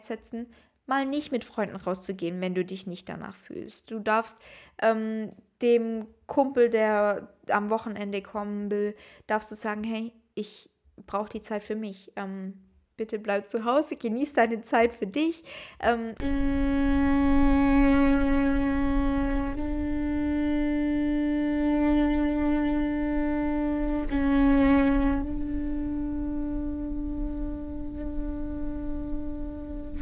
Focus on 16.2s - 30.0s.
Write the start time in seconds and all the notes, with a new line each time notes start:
16.20 C#4
19.54 D4
24.09 C#4
25.22 D4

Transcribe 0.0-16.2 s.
setzen, mal nicht mit Freunden rauszugehen, wenn du dich nicht danach fühlst. Du darfst ähm, dem Kumpel, der am Wochenende kommen will, darfst du sagen, hey, ich brauche die Zeit für mich. Ähm, bitte bleib zu Hause, genieß deine Zeit für dich. Ähm,